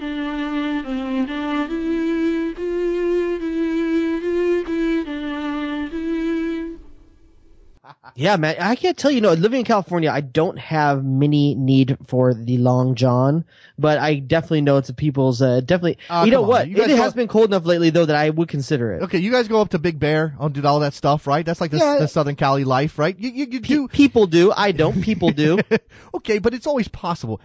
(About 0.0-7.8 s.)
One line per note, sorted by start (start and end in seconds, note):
0.00 0.83 D4
0.83 1.26 C4
1.27 1.68 D4
1.68 2.53 E4
2.57 3.40 F4
3.40 4.21 E4
4.21 4.63 F4
4.67 5.05 E4
5.05 5.90 D4
5.91 6.75 E4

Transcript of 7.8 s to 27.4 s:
Yeah, man, I can't tell you. No, living in California, I don't have many need for the long john, but I definitely know it's a people's. Uh, definitely, Ah, you know on. what? You it guys has go- been cold enough lately though that I would consider it. okay, you guys go up to Big Bear and do all that stuff, right? That's like the, Yeah. the Southern Cali life, right? You, you, you do. People do. I don't. People do. okay, but it's always possible.